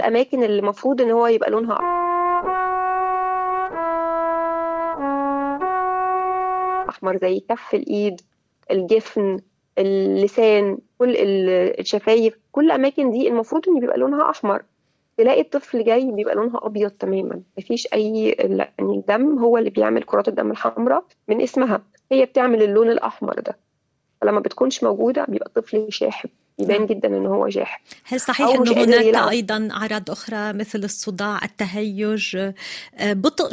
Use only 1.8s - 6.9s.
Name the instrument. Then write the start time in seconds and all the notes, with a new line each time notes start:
trombone
1.80 F4
2.45 F#4
3.72 E4
4.97 C#4
5.60 F#4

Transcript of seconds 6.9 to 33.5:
أحمر زي كف الإيد الجفن اللسان كل الشفايف كل الأماكن دي المفروض إن بيبقى لونها أحمر. تلاقي الطفل جاي بيبقى لونها أبيض تماما. مفيش أي يعني الدم هو اللي بيعمل كرات الدم الحمراء من اسمها. هي بتعمل اللون الأحمر ده. فلما بتكونش موجودة بيبقى الطفل شاحب. يبان نعم. جدا ان هو جاحب هل صحيح إنه هناك. أيضا أعراض أخرى مثل الصداع التهيج آه، بطء